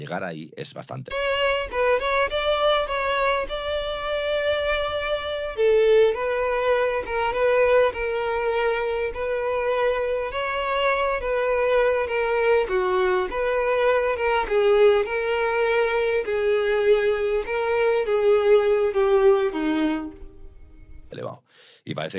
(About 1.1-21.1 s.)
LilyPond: \new Staff \with { instrumentName = "violin" } { \time 4/4 \tempo 4 = 101 cis''4 b'8 cis''8 d''4 cis''4 | d''2.~ d''8 a'8~ | a'8 b'4. ais'8 b'4 ais'8~ | ais'4. b'2 cis''8~ |
cis''4 b'4. ais'4 fis'8~ | fis'8 b'4. ais'8 gis'4 ais'8~ | ais'4. gis'2 ais'8~ | ais'8 gis'4. g'4 dis'4 | }